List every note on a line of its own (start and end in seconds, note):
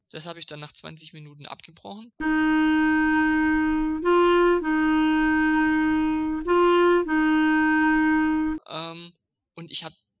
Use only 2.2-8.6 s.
2.20 4.02 D#4
4.02 4.60 F4
4.60 6.42 D#4
6.45 7.05 F4
7.05 8.56 D#4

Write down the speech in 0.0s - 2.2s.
Das habe ich dann nach 20 Minuten abgebrochen.